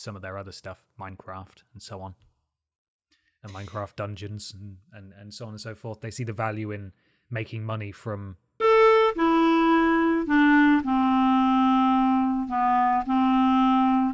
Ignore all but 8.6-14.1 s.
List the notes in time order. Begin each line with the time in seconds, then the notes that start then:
8.60 A4
9.15 E4
10.26 D4
10.83 C4
12.48 B3
13.06 C4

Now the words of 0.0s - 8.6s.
some of their other stuff, Minecraft and so on, and Minecraft Dungeons and, and, and so on and so forth. They see the value in making money from